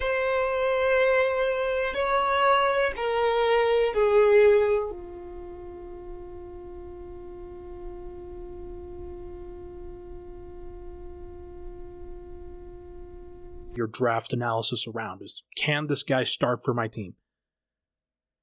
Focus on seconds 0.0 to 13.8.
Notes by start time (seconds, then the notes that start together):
0.00 C5
1.94 C#5
2.96 A#4
3.93 G#4
4.90 F4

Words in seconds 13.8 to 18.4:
your draft analysis around is can this guy start for my team?